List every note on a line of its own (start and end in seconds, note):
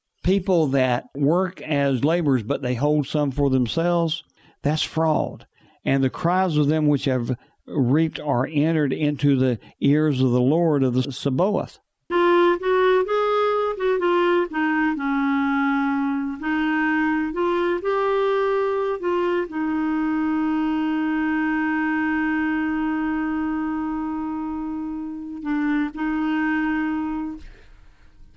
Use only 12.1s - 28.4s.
12.10 12.58 F4
12.59 13.04 F#4
13.04 13.76 G#4
13.76 13.99 F#4
13.99 14.46 F4
14.50 14.95 D#4
14.95 16.38 C#4
16.39 17.32 D#4
17.32 17.80 F4
17.81 18.99 G4
18.99 19.47 F4
19.47 25.42 D#4
25.42 25.90 D4
25.94 27.37 D#4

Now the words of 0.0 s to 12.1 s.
people that work as laborers, but they hold some for themselves. That's fraud. And the cries of them which have reaped are entered into the ears of the Lord of the Sabaoth.